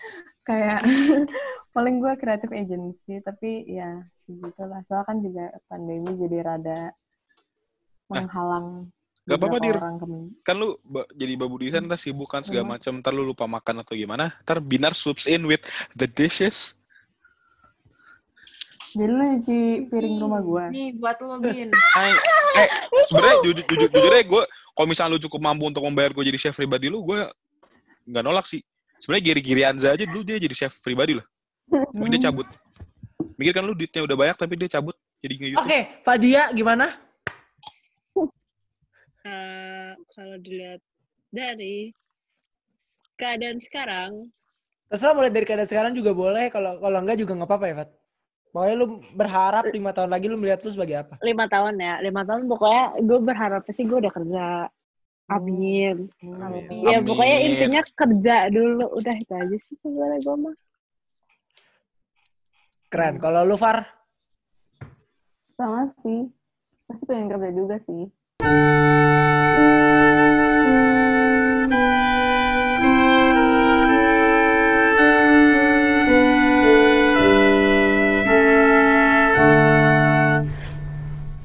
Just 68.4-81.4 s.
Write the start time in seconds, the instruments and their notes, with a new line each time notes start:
68.40 tuba D3, clarinet D4, oboe A4, trumpet F#5
69.54 tuba D4
70.63 tuba C4
71.70 tuba B3, oboe B4, trumpet G5
72.77 tuba C4, clarinet E4, oboe C5
73.34 oboe A#4
73.87 tuba C#4, oboe A4
74.96 tuba D4, clarinet D4, trumpet F#5
75.50 tuba C#4
76.07 tuba B3, oboe B4
76.62 tuba A3
77.15 tuba G3, trumpet E5
78.24 tuba A3, clarinet C#4, oboe A4
79.33 tuba D3, clarinet A3, trumpet F#5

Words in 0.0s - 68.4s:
kayak paling gue kreatif agency tapi ya gitu lah soalnya kan juga pandemi jadi rada menghalang Gak apa-apa, Dir. Kan lu ba- jadi babu desain, ntar sibuk kan segala Hmm. macam. Ntar lu lupa makan atau gimana. Ntar Binar swoops in with the dishes. jadi lu nyuci piring rumah gue Nih buat lo Bin. Hai. Eh, sebenarnya jujur, jujur, jujur aja gue, kalau misalnya lu cukup mampu untuk membayar gue jadi chef pribadi lu, gue nggak nolak sih. Sebenarnya Giri Giri Anza aja dulu dia jadi chef pribadi loh. Tapi dia cabut. Mikir kan lu duitnya udah banyak tapi dia cabut jadi nge-youtube. Oke, Fadia gimana? Eh, kalau dilihat dari keadaan sekarang, Terserah mulai dari keadaan sekarang juga boleh. Kalau kalau enggak juga nggak apa-apa ya, Fat. Pokoknya lu berharap lima tahun lagi lu melihat lu sebagai apa? lima tahun ya, lima tahun pokoknya gue berharap sih gue udah kerja. Amin. Amin. Ya Amin. pokoknya intinya kerja dulu, udah itu aja sih sebenarnya gue mah. Keren. Kalau lu Far, sama sih pasti pengen kerja juga sih